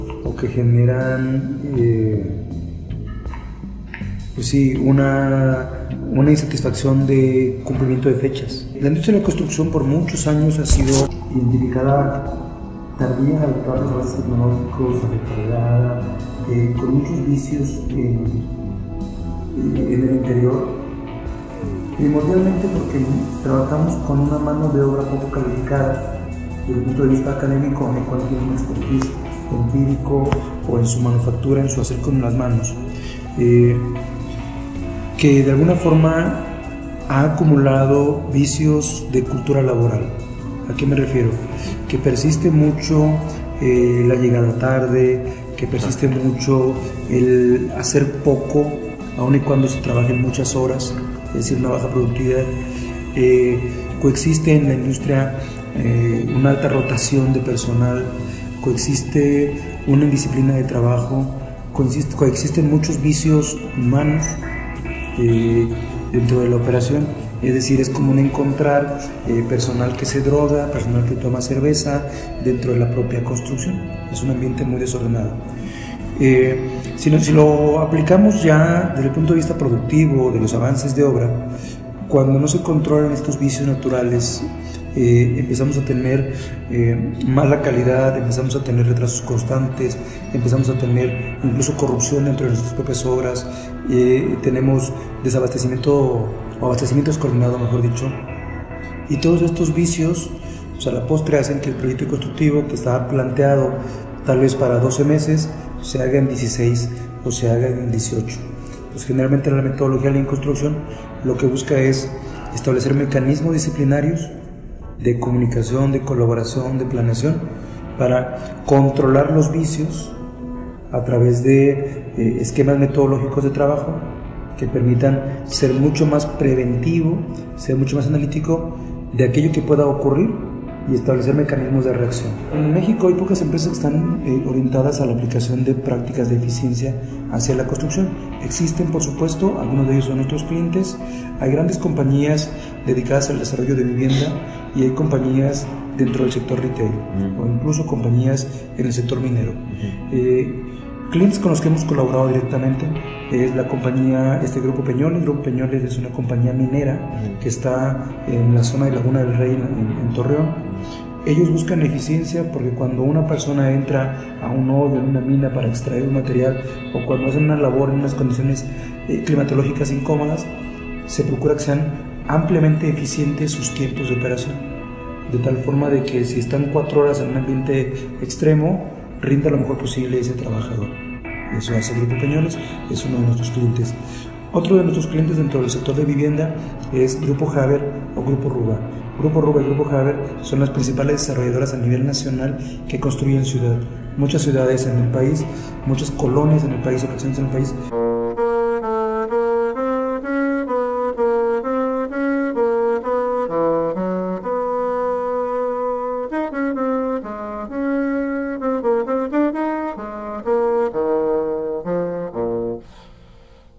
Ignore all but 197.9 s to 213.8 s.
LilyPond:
\new Staff \with { instrumentName = "bassoon" } { \time 4/4 \tempo 4 = 129 ais,4 ais4 a4 ais4 | c'4 cis'4 b4 ais4 | c'4 cis'4 ais4 b4 | e4 fis4 b2~ |
b2 dis'8 cis'8 c'4 | gis4 cis'2 c'8 ais8 | c'8 d'8 dis'4 gis4 ais4 | dis2 f4 ais,4 | }